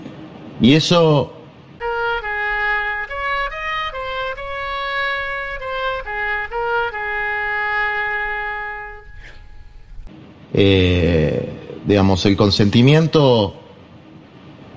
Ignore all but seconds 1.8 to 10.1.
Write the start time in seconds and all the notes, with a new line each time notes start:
1.80 A#4
2.22 G#4
3.09 C#5
3.50 D#5
3.93 C5
4.36 C#5
5.60 C5
6.05 G#4
6.50 A#4
6.92 G#4